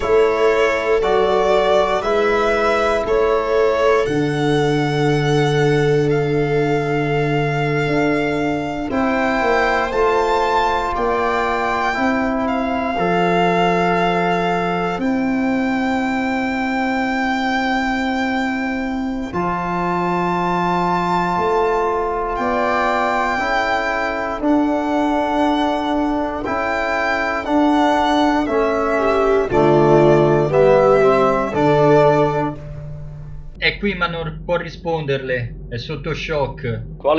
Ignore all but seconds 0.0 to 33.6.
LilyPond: <<
  \new Staff \with { instrumentName = "violin" } { \time 4/4 \tempo 4 = 59 cis''4 d''4 e''4 cis''4 | fis''2 f''2~ | f''8. g''4 a''4 g''4~ g''16~ | g''16 f''2~ f''8 g''4~ g''16~ |
g''2. a''4~ | a''2 g''2 | fis''2 g''4 fis''4 | e''4 d''4 e''4 d''4 | }
  \new Staff \with { instrumentName = "viola" } { \time 4/4 a'2 b'4 a'4~ | a'1~ | a'8. c''2 d''4 c''16~ | c''1~ |
c''1~ | c''2 d''4 a'4~ | a'1~ | a'8 g'8 f'4 g'4 a'4 | }
  \new Staff \with { instrumentName = "trombone" } { \time 4/4 e'4 fis'4 e'2 | d'1~ | d'8. e'4 f'2 e'16~ | e'8. a'2 e'4~ e'16~ |
e'2. f'4~ | f'2. e'4 | d'2 e'4 d'4 | cis'4 a4 b8 c'8 d'4 | }
  \new Staff \with { instrumentName = "tuba" } { \time 4/4 a4 fis4 gis4 a4 | d2.~ d8. d'16~ | d'8. c'8 ais8 a4 ais4 c'16~ | c'8. f2 c'4~ c'16~ |
c'2. f4~ | f4 a4 b4 cis'4 | d'2 cis'4 d'4 | a4 d4 g4 d4 | }
>>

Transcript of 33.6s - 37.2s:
è qui ma non può risponderle. È sotto shock. Qual